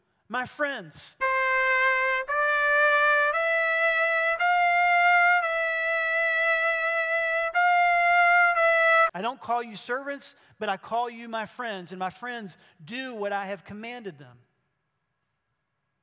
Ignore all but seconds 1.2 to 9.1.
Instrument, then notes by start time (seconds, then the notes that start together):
trumpet
1.20 C5
2.28 D5
3.32 E5
4.39 F5
5.42 E5
7.53 F5
8.55 E5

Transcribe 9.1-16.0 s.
I don't call you servants, but I call you my friends. And my friends do what I have commanded them.